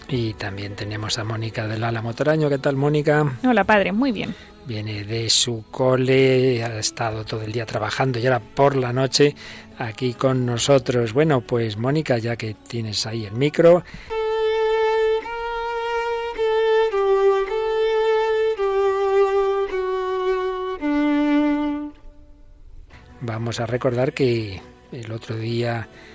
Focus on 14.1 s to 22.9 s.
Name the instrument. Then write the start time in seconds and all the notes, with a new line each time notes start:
violin
14.10 A4
15.23 A#4
16.36 A4
16.91 G4
17.48 A4
18.56 G4
19.70 F#4
20.79 D4